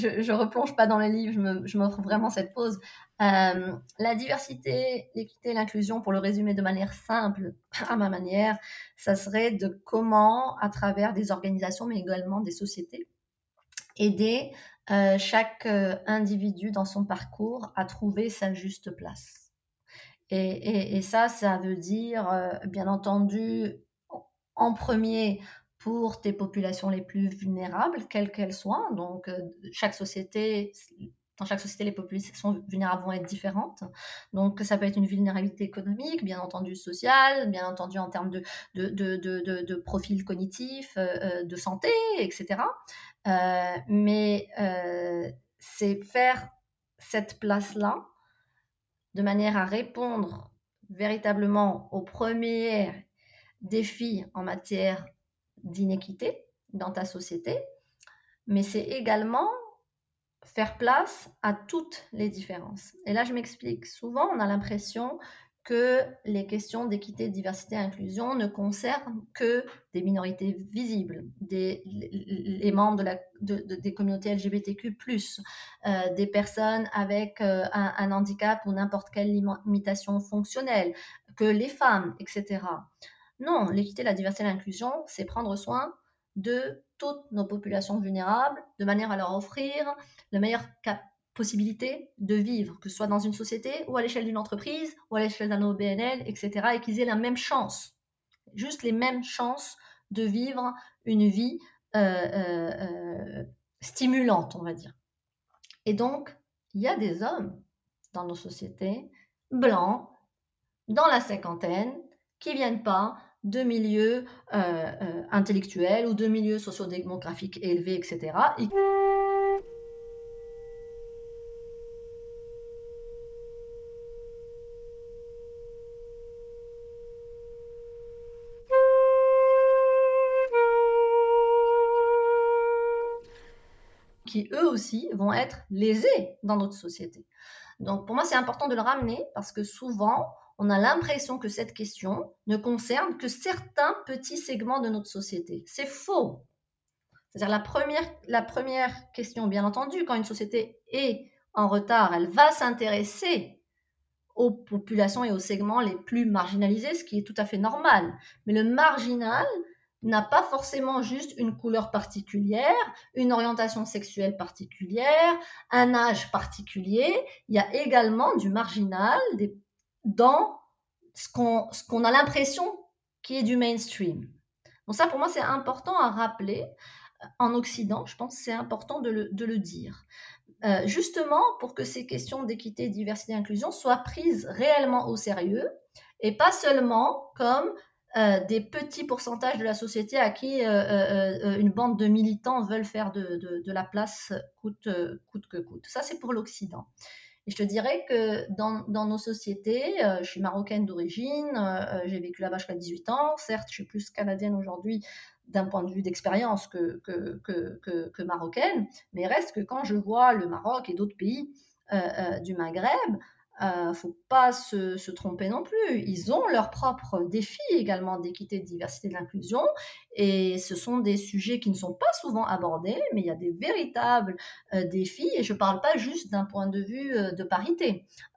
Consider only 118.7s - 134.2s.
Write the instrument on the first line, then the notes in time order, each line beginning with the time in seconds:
saxophone
118.70 G4
119.59 A#4
128.69 C5
130.50 A#4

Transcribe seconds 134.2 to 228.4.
qui eux aussi vont être lésés dans notre société. Donc pour moi, c'est important de le ramener parce que souvent, on a l'impression que cette question ne concerne que certains petits segments de notre société. C'est faux. C'est-à-dire la première, la première question, bien entendu, quand une société est en retard, elle va s'intéresser aux populations et aux segments les plus marginalisés, ce qui est tout à fait normal. Mais le marginal n'a pas forcément juste une couleur particulière, une orientation sexuelle particulière, un âge particulier. Il y a également du marginal dans ce qu'on a l'impression qui est du mainstream. Donc ça, pour moi, c'est important à rappeler. En Occident, je pense c'est important de le dire. Euh, justement pour que ces questions d'équité, diversité et inclusion soient prises réellement au sérieux et pas seulement comme euh, des petits pourcentages de la société à qui euh, une bande de militants veulent faire de, la place coûte, que coûte. Ça, c'est pour l'Occident. Et je te dirais que dans, dans nos sociétés, je suis marocaine d'origine, j'ai vécu là-bas jusqu'à 18 ans, certes, je suis plus canadienne aujourd'hui, d'un point de vue d'expérience que, marocaine, mais reste que quand je vois le Maroc et d'autres pays euh, euh, du Maghreb, ne euh, faut pas se, tromper non plus. Ils ont leurs propres défis également d'équité, de diversité, de l'inclusion. Et ce sont des sujets qui ne sont pas souvent abordés, mais il y a des véritables euh, défis. Et je ne parle pas juste d'un point de vue euh, de parité